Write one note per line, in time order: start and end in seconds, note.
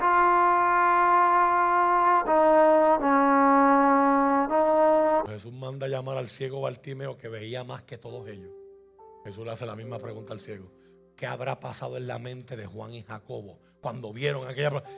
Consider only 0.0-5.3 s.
0.00 2.25 F4
2.26 2.99 D#4
2.99 4.49 C#4
4.49 5.24 D#4